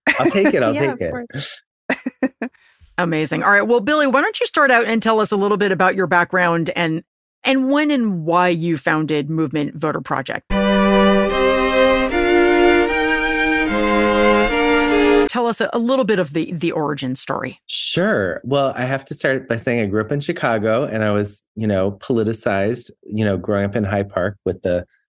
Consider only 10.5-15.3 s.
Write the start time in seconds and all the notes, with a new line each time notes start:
10.50 G3 G4 B4 D5
11.29 C4 C5 D#5
12.08 D4 F4 A#4 F5
12.88 D#4 G5
13.66 G#3 C5 F5
14.48 A#3 D4 A#4
14.90 G#4